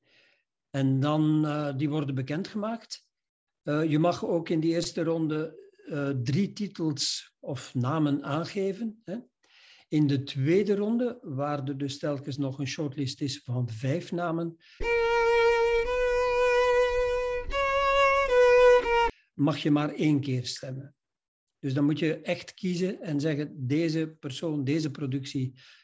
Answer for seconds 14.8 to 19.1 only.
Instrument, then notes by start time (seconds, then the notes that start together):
violin
14.82 A#4
15.84 B4
17.51 C#5
18.28 B4
18.83 A#4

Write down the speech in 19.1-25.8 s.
mag je maar één keer stemmen. Dus dan moet je echt kiezen en zeggen, deze persoon, deze productie,